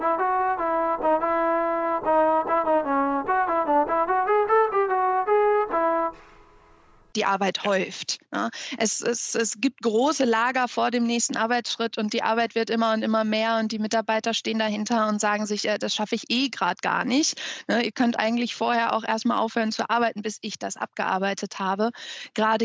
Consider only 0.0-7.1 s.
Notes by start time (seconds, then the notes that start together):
0.00 E4
0.18 F#4
0.58 E4
1.02 D#4
1.20 E4
2.05 D#4
2.47 E4
2.65 D#4
2.84 C#4
3.27 F#4
3.47 E4
3.66 D4
3.87 E4
4.07 F#4
4.26 G#4
4.48 A4
4.71 G4
4.89 F#4
5.26 G#4
5.72 E4